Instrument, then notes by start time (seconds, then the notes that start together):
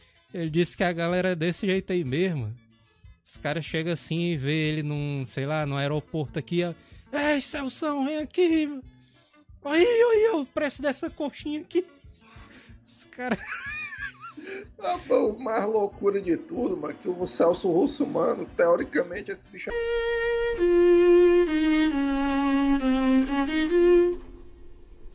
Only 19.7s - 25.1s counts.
viola
19.70 A#4
20.58 F4
21.47 D#4
21.91 C#4
22.79 C4
23.28 C#4
23.48 D#4
23.69 F4